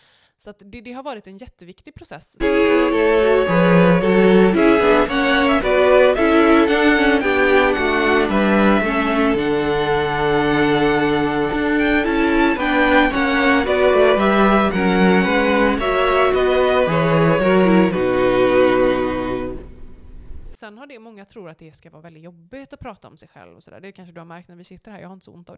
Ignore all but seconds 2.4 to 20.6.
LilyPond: <<
  \new Staff \with { instrumentName = "violin" } { \time 4/4 \tempo 4 = 112 cis''1 | e''4 fis''8. e''16 d''4 e''4 | fis''4 g''4 fis''4 e''4~ | e''4 fis''2.~ |
fis''4. g''8 a''4 g''4 | fis''4 d''4 e''4 fis''4~ | fis''4 e''4 dis''4 cis''4~ | cis''4 b'2. | }
  \new Staff \with { instrumentName = "violin" } { \time 4/4 gis'4 a'4 b'4 a'4 | gis'4 cis''4 b'4 a'4~ | a'4 g'4 fis'4 b'4 | a'1~ |
a'2. b'4 | cis''4 b'2 ais'4 | b'4 cis''4 b'2 | ais'4 fis'2. | }
  \new Staff \with { instrumentName = "viola" } { \time 4/4 e'4. fis'8 gis'4 fis'4 | e'8 d'8 cis'4 fis'4 e'4 | d'8 cis'8 d'2. | cis'4 d'2.~ |
d'2 e'4 d'4 | cis'4 fis'4 g'4 cis'4~ | cis'4 fis'2 gis'4 | fis'8 e'8 dis'2. | }
  \new Staff \with { instrumentName = "cello" } { \time 4/4 cis'8 b8 a4 f4 fis4 | cis'8 b8 ais4 b4 cis'4 | d'4 b4 a4 g4 | a4 d2.~ |
d4 d'4 cis'4 b4 | ais4 b8 a8 g4 fis4 | gis4 ais4 b4 e4 | fis4 b,2. | }
>>